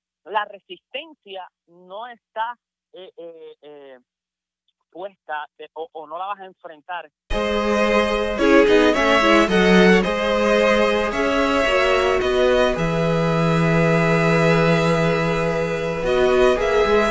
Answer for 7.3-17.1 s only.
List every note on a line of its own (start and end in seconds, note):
7.30 8.38 G#3
7.30 8.39 G#4
7.30 8.40 C5
7.30 8.38 D#5
8.38 8.65 C#4
8.38 8.66 E4
8.38 8.93 G#4
8.38 8.65 C#5
8.66 8.95 B3
8.66 8.93 D#4
8.66 8.94 D#5
8.93 9.22 A3
8.93 9.20 C#4
8.93 9.47 C#5
8.93 9.49 E5
9.21 9.48 G#3
9.21 9.48 E4
9.48 10.02 F#3
9.48 10.02 A4
9.48 9.89 D#5
9.48 10.02 F#5
9.92 10.03 C#5
10.02 11.12 G#3
10.02 11.67 G#4
10.02 11.11 C5
10.02 11.11 D#5
11.11 11.65 C#4
11.11 12.20 C#5
11.11 12.20 E5
11.65 12.19 A#3
11.65 12.74 F#4
12.20 12.76 B3
12.20 17.10 B4
12.20 12.75 D#5
12.74 16.02 E3
12.74 16.01 G#4
12.74 16.05 E5
16.02 16.57 B3
16.02 16.56 F#4
16.02 16.59 D#5
16.56 16.85 A#3
16.56 17.10 G#4
16.56 17.10 E5
16.85 17.10 G#3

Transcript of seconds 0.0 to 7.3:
la resistencia no está eh, eh, eh, puesta de- o, o no la vas a enfrentar